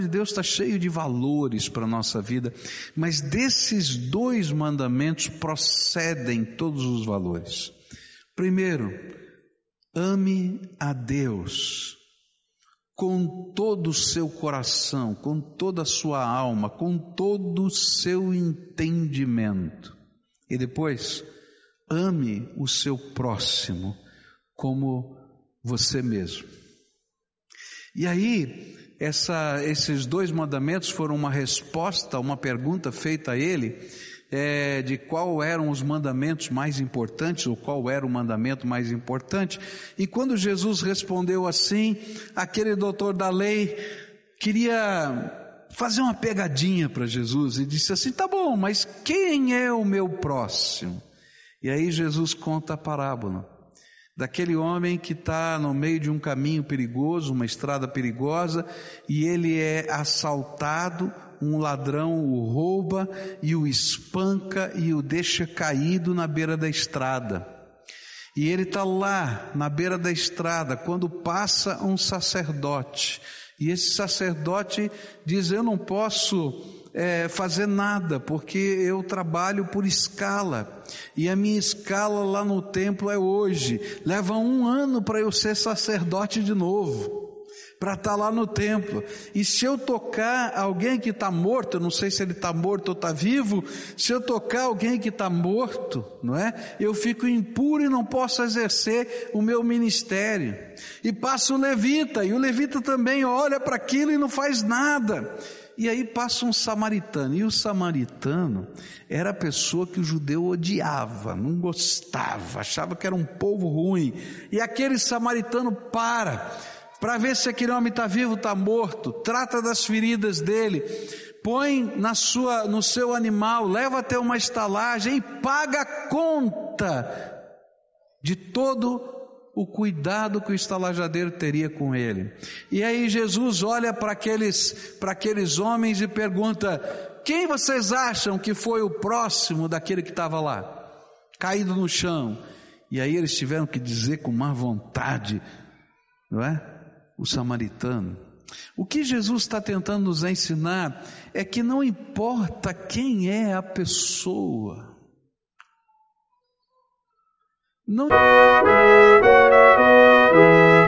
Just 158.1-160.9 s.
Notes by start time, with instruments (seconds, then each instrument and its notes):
158.10 tuba B3, trombone F#4, horn B4, trumpet D#5
158.64 tuba G#3, trombone G#4, trumpet E5
159.20 tuba A#3, trombone F#4, horn C#5, trumpet F#5
159.51 trumpet E5
159.76 tuba B3, horn B4, trumpet D#5
160.30 tuba E3, trombone G#4, trumpet E5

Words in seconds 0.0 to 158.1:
de Deus está cheia de valores para a nossa vida, mas desses dois mandamentos procedem todos os valores. Primeiro, ame a Deus com todo o seu coração, com toda a sua alma, com todo o seu entendimento. E depois, ame o seu próximo como você mesmo. E aí, essa, esses dois mandamentos foram uma resposta a uma pergunta feita a ele é, de qual eram os mandamentos mais importantes, ou qual era o mandamento mais importante. E quando Jesus respondeu assim, aquele doutor da lei queria fazer uma pegadinha para Jesus e disse assim: tá bom, mas quem é o meu próximo? E aí Jesus conta a parábola daquele homem que está no meio de um caminho perigoso, uma estrada perigosa, e ele é assaltado, um ladrão o rouba e o espanca e o deixa caído na beira da estrada. E ele está lá, na beira da estrada, quando passa um sacerdote. E esse sacerdote diz: Eu não posso é, fazer nada, porque eu trabalho por escala, e a minha escala lá no templo é hoje. Leva um ano para eu ser sacerdote de novo, para estar tá lá no templo. E se eu tocar alguém que está morto, eu não sei se ele está morto ou está vivo, se eu tocar alguém que está morto, não é? Eu fico impuro e não posso exercer o meu ministério. E passa o levita, e o levita também olha para aquilo e não faz nada. E aí passa um samaritano, e o samaritano era a pessoa que o judeu odiava, não gostava, achava que era um povo ruim. E aquele samaritano para, para ver se aquele homem está vivo, está morto, trata das feridas dele, põe na sua, no seu animal, leva até uma estalagem e paga a conta de todo o cuidado que o estalajadeiro teria com ele. E aí Jesus olha para aqueles, para aqueles homens e pergunta: quem vocês acham que foi o próximo daquele que estava lá, caído no chão? E aí eles tiveram que dizer com má vontade, não é? O samaritano. O que Jesus está tentando nos ensinar é que não importa quem é a pessoa, não